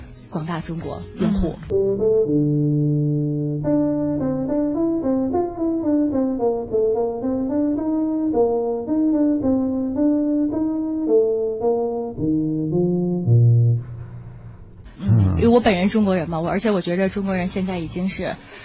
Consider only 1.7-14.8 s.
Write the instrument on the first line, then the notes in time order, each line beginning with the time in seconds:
tuba
1.70 G3
1.99 A3
2.25 D3
3.64 D4
4.19 C4
4.48 D4
4.74 E4
5.03 C4
5.33 F4
5.57 E4
5.83 D4
6.12 C4
6.39 A#3
6.71 A3
6.94 A#3
7.21 C4
7.48 D4
7.77 D#4
8.33 A#3
8.87 D#4
9.12 D4
9.42 C4
9.94 D4
10.52 D#4
11.07 A3
11.60 A#3
12.18 D#3
12.70 F3
13.24 A#2